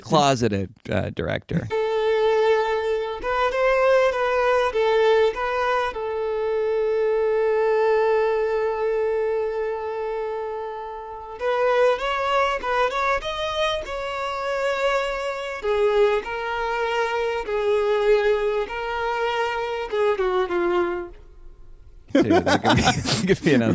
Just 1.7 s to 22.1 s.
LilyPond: \new Staff \with { instrumentName = "violin" } { \time 4/4 \tempo 4 = 99 a'2~ a'8 b'8 c''4 | b'4 a'4 b'4 a'4~ | a'1~ | a'1 |
b'4 cis''4 b'8 cis''8 dis''4 | cis''2. gis'4 | ais'2 gis'2 | ais'2 gis'8 fis'8 f'4 | }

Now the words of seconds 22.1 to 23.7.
Too. That could be, that could be another.